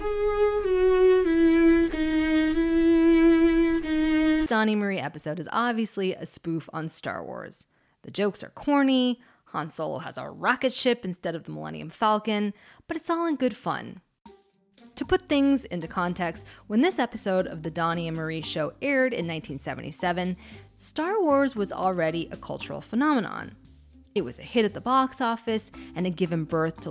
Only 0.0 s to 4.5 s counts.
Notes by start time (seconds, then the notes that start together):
0.00 G#4
0.64 F#4
1.24 E4
1.92 D#4
2.54 E4
3.82 D#4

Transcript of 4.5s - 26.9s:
Donnie Marie episode is obviously a spoof on Star Wars. The jokes are corny, Han Solo has a rocket ship instead of the Millennium Falcon, but it's all in good fun. To put things into context, when this episode of The Donnie and Marie Show aired in 1977, Star Wars was already a cultural phenomenon. It was a hit at the box office and had given birth to